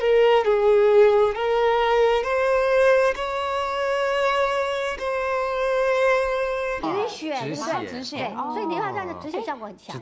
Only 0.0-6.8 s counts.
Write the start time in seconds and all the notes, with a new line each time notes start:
0.00 A#4
0.45 G#4
1.35 A#4
2.23 C5
3.15 C#5
4.98 C5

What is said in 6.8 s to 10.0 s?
血，对不对？止血，所以你看它的止血效果很强。